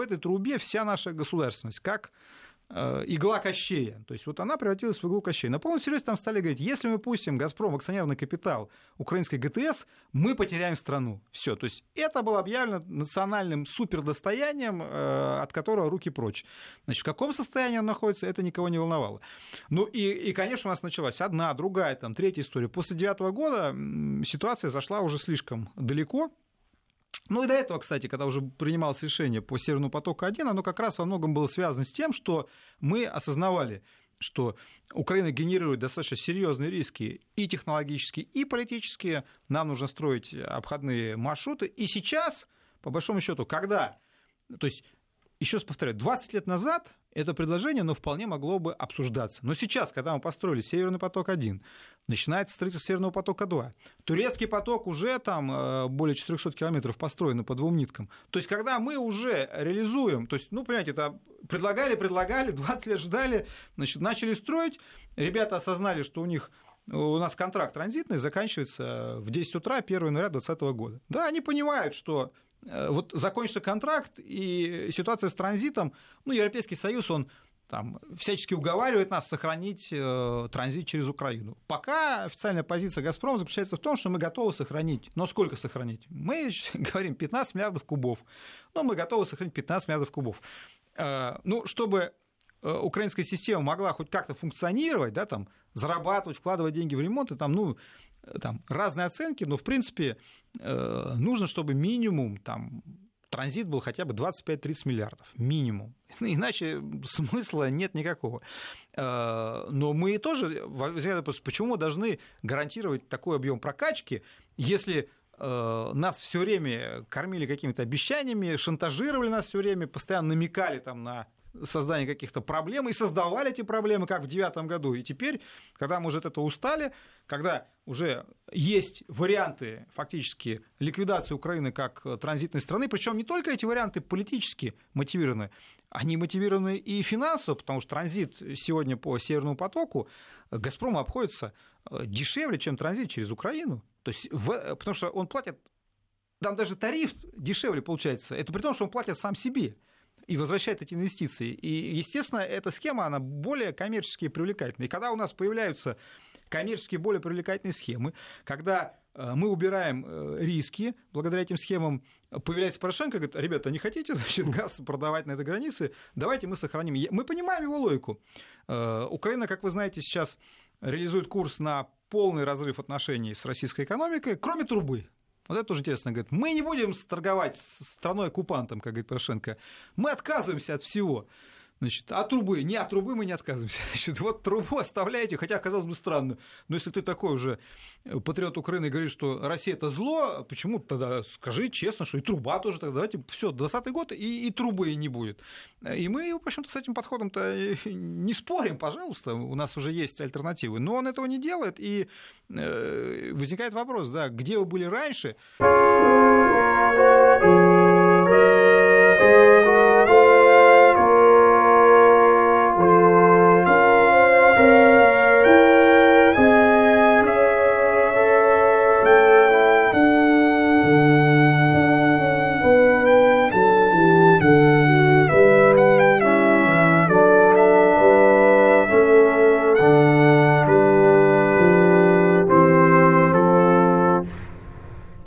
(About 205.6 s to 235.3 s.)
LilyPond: <<
  \new Staff \with { instrumentName = "trumpet" } { \time 4/4 \tempo 4 = 67 cis''2. dis''4~ | dis''4 f''4 cis''2 | c''4 f''2 g''4 | gis''4 e''2 g''4 |
fis''2.~ fis''8 g''8 | a''4 fis''4 e''8 fis''16 g''16 e''4 | d''8 e''2~ e''8 fis''4 | b'2 c''4 a'4 | }
  \new Staff \with { instrumentName = "horn" } { \time 4/4 gis'4 ais'8 c''8 cis''2 | c''8 ais'8 c''4 ais'2 | a'4 ais'8 c''8 cis''2 | dis''4 cis''2. |
a'2. b'4 | a'8 g'8 a'8 fis'8 b'4 e'4 | a'4 b'4 a'2 | g'2. f'4 | }
  \new Staff \with { instrumentName = "trombone" } { \time 4/4 f'4. fis'8 gis'4 ais'4 | gis'8 fis'8 f'2.~ | f'2 ais'2 | gis'2 a'4. e'8 |
d'1~ | d'2. cis'4 | d'2 cis'4 d'4~ | d'2 c'2 | }
  \new Staff \with { instrumentName = "tuba" } { \time 4/4 cis'8 c'8 ais4 f4 fis4 | gis4 a4 ais2 | f4 cis'4 c'8 ais8 e'4 | c'4 cis'2 a4 |
d'4 d4 d'8 cis'8 b4 | fis8 e8 d4 g4. e8 | fis4 g4 a4 d4 | g4 f4 e4 f4 | }
>>